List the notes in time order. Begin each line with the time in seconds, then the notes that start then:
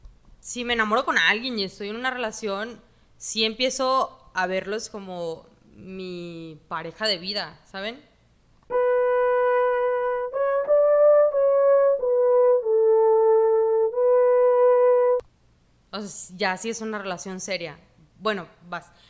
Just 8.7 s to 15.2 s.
8.70 B4
10.32 C#5
10.67 D5
11.31 C#5
11.99 B4
12.62 A4
13.92 B4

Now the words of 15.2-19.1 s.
O sea, ya sí es una relación seria. Bueno, vas.